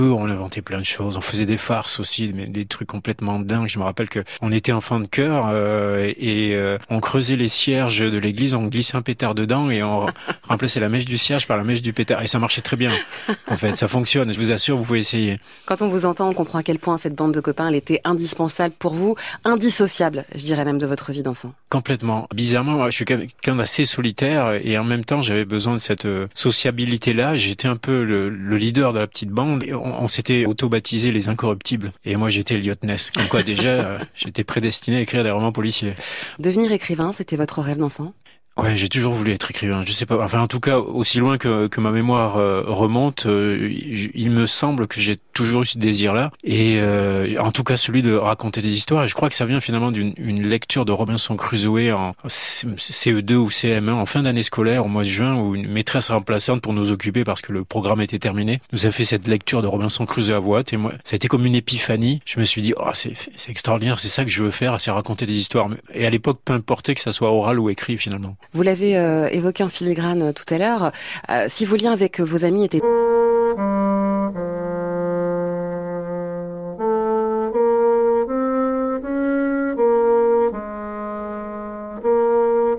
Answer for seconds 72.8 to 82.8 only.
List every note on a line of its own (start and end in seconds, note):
72.80 73.55 A#3
73.55 74.30 G3
74.34 76.77 F3
76.77 77.51 A3
77.51 78.26 A#3
78.26 79.01 C4
79.01 79.76 C#4
79.76 80.51 A#3
80.51 82.01 G#3
82.02 82.77 A#3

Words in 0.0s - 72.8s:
oui, on inventait plein de choses. On faisait des farces aussi, mais des trucs complètement dingues. Je me rappelle que on était enfant de cœur euh, et euh, on creusait les cierges de l'église, on glissait un pétard dedans et on remplaçait la mèche du cierge par la mèche du pétard. Et ça marchait très bien. En fait, ça fonctionne. Je vous assure, vous pouvez essayer. Quand on vous entend, on comprend à quel point cette bande de copains, elle était indispensable pour vous, indissociable, je dirais même de votre vie d'enfant. Complètement. Bizarrement, moi, je suis quelqu'un d'assez solitaire et en même temps, j'avais besoin de cette euh, sociabilité-là. J'étais un peu le, le leader de la petite bande. Et on, on s'était auto-baptisé les incorruptibles. Et moi, j'étais Comme quoi, déjà, euh, j'étais prédestiné à écrire des romans policiers. Devenir écrivain, c'était votre rêve d'enfant? Ouais, j'ai toujours voulu être écrivain. Je sais pas. Enfin, en tout cas, aussi loin que, que ma mémoire euh, remonte, euh, il me semble que j'ai toujours eu ce désir-là. Et euh, en tout cas, celui de raconter des histoires. Et je crois que ça vient finalement d'une une lecture de Robinson Crusoe en C- CE2 ou CM1 en fin d'année scolaire, au mois de juin, où une maîtresse remplaçante pour nous occuper parce que le programme était terminé, nous a fait cette lecture de Robinson Crusoe à voix. Et moi, ça a été comme une épiphanie. Je me suis dit, oh, c'est extraordinaire, c'est ça que je veux faire, c'est raconter des histoires. Et à l'époque, peu importait que ça soit oral ou écrit finalement. Vous l'avez euh, évoqué en filigrane euh, tout à l'heure. Euh, si vos liens avec vos amis étaient